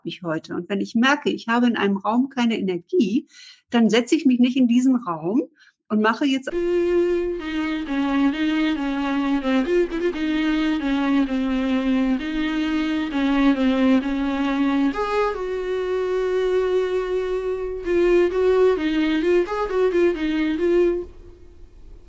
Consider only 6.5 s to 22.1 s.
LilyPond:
\new Staff \with { instrumentName = "viola" } { \time 4/4 \tempo 4 = 132 f'2 dis'4 cis'4 | dis'4 cis'4. c'8 f'8 e'16 f'16 | dis'4. cis'4 c'4.~ | c'8 dis'2 cis'4 c'8~ |
c'8 cis'2 gis'4 fis'8~ | fis'1~ | fis'4 f'4 fis'4 dis'4 | f'8 gis'8 fis'8 f'8 dis'4 f'4 | }